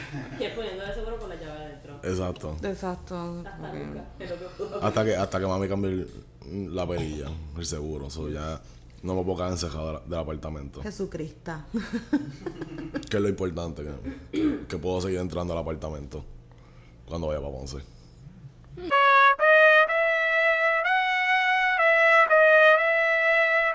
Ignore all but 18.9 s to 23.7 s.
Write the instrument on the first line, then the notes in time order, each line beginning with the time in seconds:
trumpet
18.90 C#5
19.39 D#5
19.88 E5
20.84 F#5
21.78 E5
22.29 D#5
22.77 E5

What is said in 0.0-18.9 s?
Y es poniendo de seguro con la llave adentro. Exacto. Exacto. Hasta porque- nunca. Es lo que. Hasta que, hasta que mami cambió el- la perilla, el seguro. So ya no me puedo quedar encejado del, apartamento. Jesucristo. Que es lo importante, que, que puedo seguir entrando al apartamento cuando vaya para Ponce.